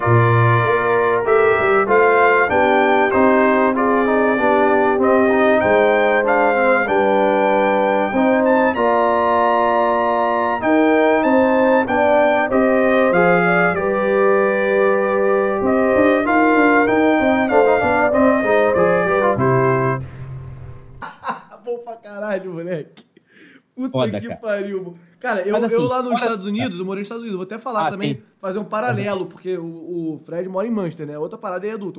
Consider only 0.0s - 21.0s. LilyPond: <<
  \new Staff \with { instrumentName = "trumpet" } { \time 4/4 \tempo 4 = 96 d''2 e''4 f''4 | g''4 c''4 d''2 | dis''4 g''4 f''4 g''4~ | g''4. a''8 ais''2~ |
ais''4 g''4 a''4 g''4 | dis''4 f''4 d''2~ | d''4 dis''4 f''4 g''4 | f''4 dis''4 d''4 c''4 | }
  \new Staff \with { instrumentName = "horn" } { \time 4/4 ais'2. c''4 | g'2 gis'4 g'4~ | g'4 c''2 b'4~ | b'4 c''4 d''2~ |
d''4 ais'4 c''4 d''4 | c''4. d''8 b'2~ | b'4 c''4 ais'4. dis''8 | c''8 d''4 c''4 b'8 g'4 | }
  \new Staff \with { instrumentName = "trombone" } { \time 4/4 f'2 g'4 f'4 | d'4 dis'4 f'8 dis'8 d'4 | c'8 dis'4. d'8 c'8 d'4~ | d'4 dis'4 f'2~ |
f'4 dis'2 d'4 | g'4 gis'4 g'2~ | g'2 f'4 dis'4 | d'16 dis'16 d'8 c'8 dis'8 gis'8 g'16 f'16 e'4 | }
  \new Staff \with { instrumentName = "tuba" } { \time 4/4 ais,4 ais4 a8 g8 a4 | b4 c'2 b4 | c'4 gis2 g4~ | g4 c'4 ais2~ |
ais4 dis'4 c'4 b4 | c'4 f4 g2~ | g4 c'8 d'8 dis'8 d'8 dis'8 c'8 | a8 b8 c'8 gis8 f8 g8 c4 | }
>>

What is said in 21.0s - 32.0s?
Bom pra caralho, moleque. Puta Foda, que cara. pariu. Cara, eu, assim, eu lá nos Estados Unidos, eu morei nos Estados Unidos, vou até falar ah, também, tem... fazer um paralelo, porque o, o, Fred mora em Manchester, né? Outra parada é adulto.